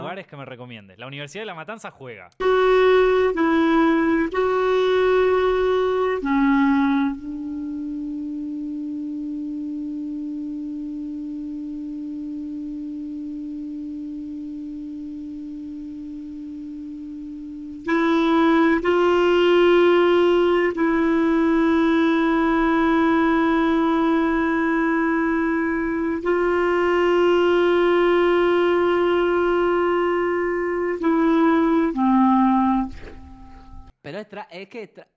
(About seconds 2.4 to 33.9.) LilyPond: \new Staff \with { instrumentName = "clarinet" } { \time 4/4 \tempo 4 = 63 fis'4 e'4 fis'2 | cis'4 d'2.~ | d'1~ | d'1~ |
d'16 e'4 f'2 e'8.~ | e'1~ | e'4 f'2.~ | f'2 e'4 c'4 | }